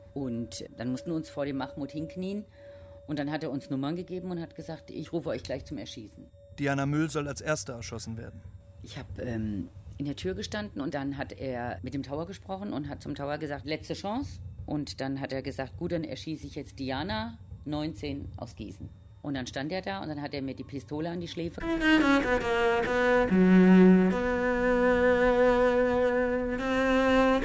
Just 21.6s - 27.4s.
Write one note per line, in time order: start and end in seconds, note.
21.61 21.81 E4
21.81 22.01 D#4
22.01 22.22 C#4
22.23 22.41 B3
22.41 22.83 A#3
22.86 23.27 B3
23.30 24.11 F#3
24.11 26.58 B3
26.58 27.42 C4